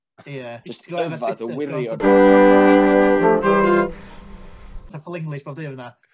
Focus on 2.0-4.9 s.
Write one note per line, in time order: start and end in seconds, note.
2.00 3.19 G3
2.00 3.20 B3
2.00 3.41 D4
2.00 3.42 G4
3.19 3.42 F3
3.19 3.42 A3
3.42 3.89 E3
3.42 3.88 G3
3.42 3.64 G4
3.42 3.88 C5
3.64 3.87 F4